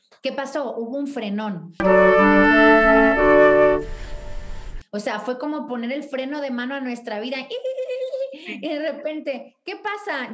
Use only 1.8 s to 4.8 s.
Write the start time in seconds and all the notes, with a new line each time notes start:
1.80 F#3 F#4 A4 D5
2.16 G3 D4
2.48 A3 E5
2.82 C#4
3.15 D3 F#4 D5